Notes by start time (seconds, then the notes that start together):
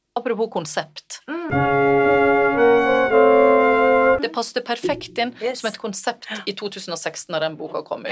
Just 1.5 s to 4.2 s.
1.50 C#3 C#4 G#4 F5
2.05 C#4
2.54 A#3 A#4 F#5
2.85 C5
3.08 A3 C4 C#5 F5
3.67 C5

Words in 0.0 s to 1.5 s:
Apropos konsept. Mm.